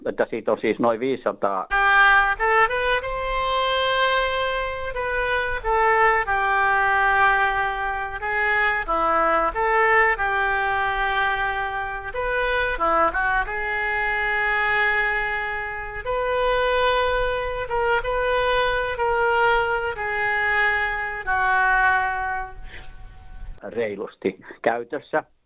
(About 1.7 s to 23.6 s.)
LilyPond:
\new Staff \with { instrumentName = "oboe" } { \time 4/4 \tempo 4 = 92 g'4 a'8 b'8 c''2~ | c''4 b'4 a'4 g'4~ | g'2 gis'4 e'4 | a'4 g'2. |
b'4 e'8 fis'8 gis'2~ | gis'2 b'2~ | b'8 ais'8 b'4. ais'4. | gis'2 fis'2 | }